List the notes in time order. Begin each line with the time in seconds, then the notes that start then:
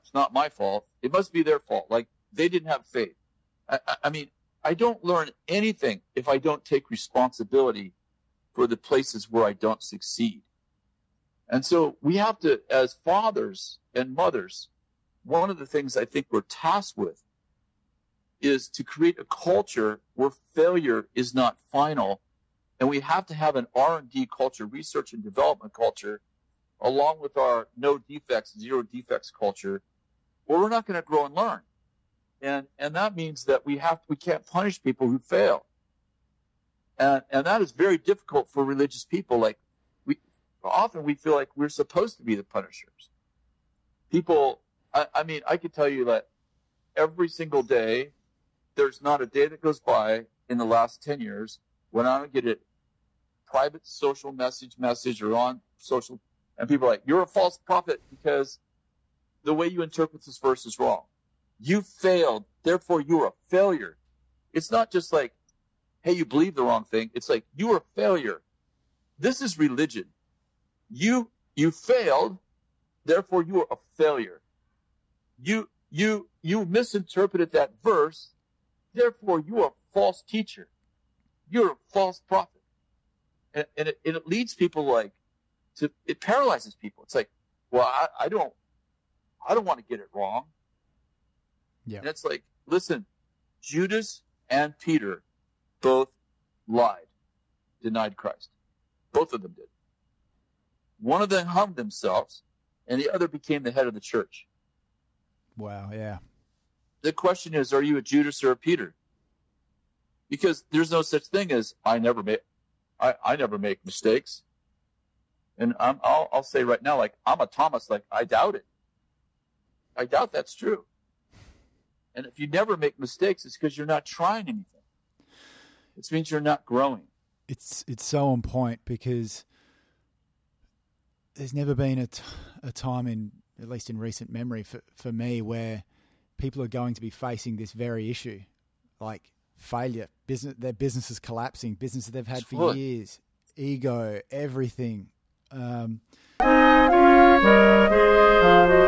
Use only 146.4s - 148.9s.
146.40 C4 D#4 D#5 G#5
146.88 C#4 F4 C#5 F5
147.41 G3 A#4 D#5
147.89 G#3 G#4 C5
148.40 F3 F5
148.65 F#4 D#5